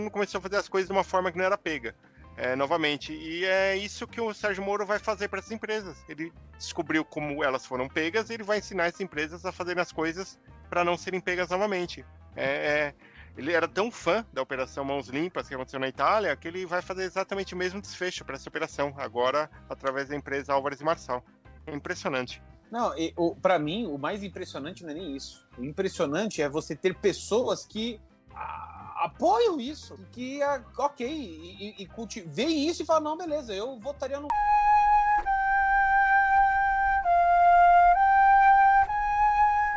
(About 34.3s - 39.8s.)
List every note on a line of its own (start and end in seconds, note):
34.30 35.21 G#5
35.24 37.04 G5
37.04 37.94 F5
37.94 38.85 G5
38.87 39.77 G#5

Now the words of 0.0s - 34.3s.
mundo começou a fazer as coisas de uma forma que não era pega. É, novamente. E é isso que o Sérgio Moro vai fazer para essas empresas. Ele descobriu como elas foram pegas e ele vai ensinar essas empresas a fazerem as coisas para não serem pegas novamente. É, é, ele era tão fã da Operação Mãos Limpas que aconteceu na Itália que ele vai fazer exatamente o mesmo desfecho para essa operação, agora através da empresa Álvares e Marçal. É impressionante. Não, para mim, o mais impressionante não é nem isso. O impressionante é você ter pessoas que a, apoiam isso, que, ok, e, e, e veem isso e falam, não, beleza, eu votaria no